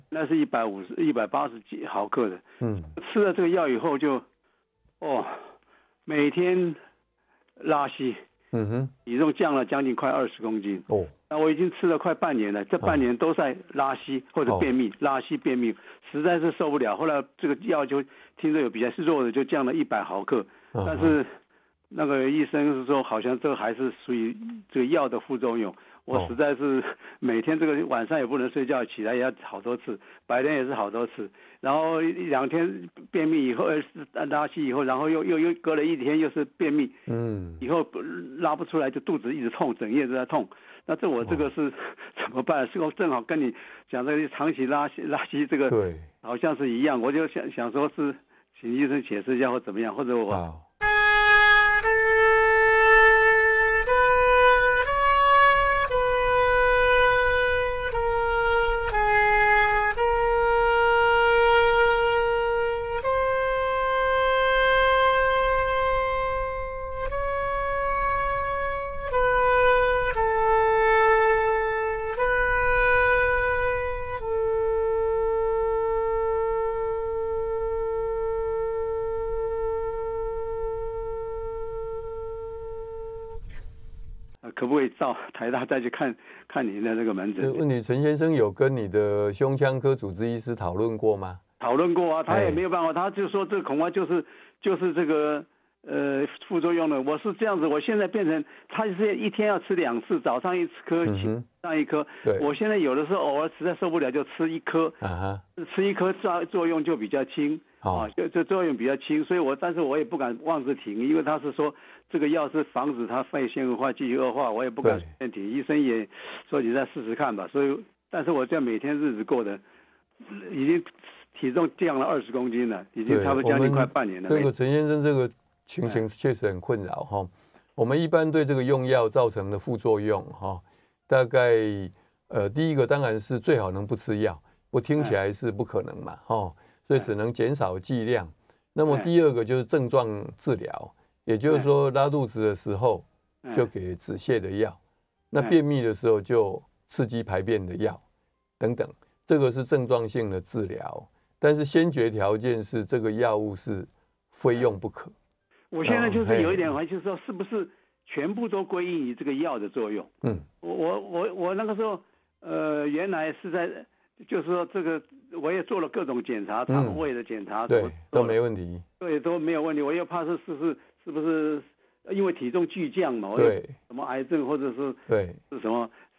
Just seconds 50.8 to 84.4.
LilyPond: \new Staff \with { instrumentName = "oboe" } { \time 4/4 \tempo 4 = 59 gis'4 a'2 b'4 | cis''4 b'2 ais'4 | gis'4 ais'2. | c''1 |
cis''2 b'4 a'4~ | a'4 b'2 a'4~ | a'1~ | a'1 | }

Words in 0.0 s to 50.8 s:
那是一百五十、一百八十几毫克的。嗯。吃了这个药以后就，哦，每天拉稀。嗯哼。体重降了将近快二十公斤。哦。那我已经吃了快半年了，这半年都在拉稀或者便秘，拉稀便秘，实在是受不了。后来这个药就听着有比较是弱的，就降了一百毫克。但是那个医生是说，好像这还是属于这个药的副作用。我实在是每天这个晚上也不能睡觉，起来也要好多次，白天也是好多次。然后一两天便秘以后，呃，拉稀以后，然后又又又隔了一天又是便秘。嗯。以后拉不出来，就肚子一直痛，整夜都在痛。那这我这个是怎么办？是我正好跟你讲这个长期拉稀拉稀这个，对，好像是一样，我就想想说是请医生解释一下或怎么样，或者我